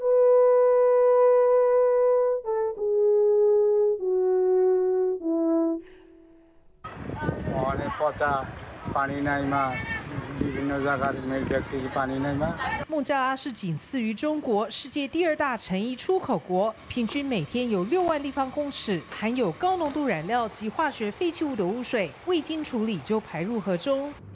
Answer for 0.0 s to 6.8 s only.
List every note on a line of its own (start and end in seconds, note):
0.00 2.44 B4
2.44 2.75 A4
2.77 3.99 G#4
3.99 5.20 F#4
5.20 5.81 E4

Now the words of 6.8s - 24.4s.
অনেক পচা পানি নাই মাছ বিভিন্ন জায়গার মিল ফ্যাক্টরি পানি নাই মাছ 孟加拉是仅次于中国世界第二大成衣出口国，平均每天有六万立方公尺含有高浓度染料及化学废弃物的污水，未经处理就排入河中。